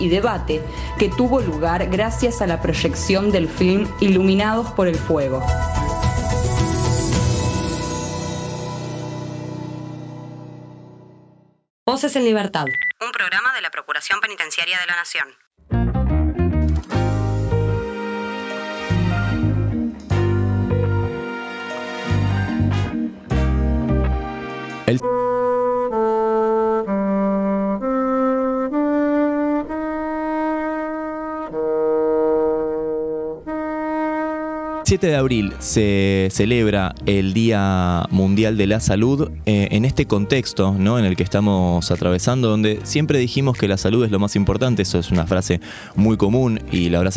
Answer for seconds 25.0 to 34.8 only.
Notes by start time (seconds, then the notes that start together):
25.00 B3
25.89 A3
26.85 G3
27.79 C4
28.70 D4
29.67 D#4
31.50 D#3
33.45 D#4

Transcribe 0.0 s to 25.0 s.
y debate que tuvo lugar gracias a la proyección del film Iluminados por el Fuego. Voces en Libertad. Un programa de la Procuración Penitenciaria de la Nación. El